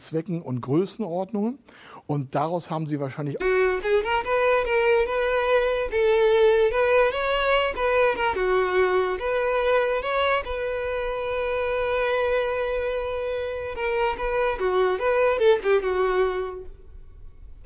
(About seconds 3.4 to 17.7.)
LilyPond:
\new Staff \with { instrumentName = "violin" } { \time 4/4 \tempo 4 = 145 fis'4 gis'8 ais'8 b'4 ais'4 | b'2 a'2 | b'4 cis''4. b'4 ais'8 | fis'2 b'2 |
cis''4 b'2.~ | b'1~ | b'4 ais'4 b'4 fis'4 | b'4 a'8 g'8 fis'2 | }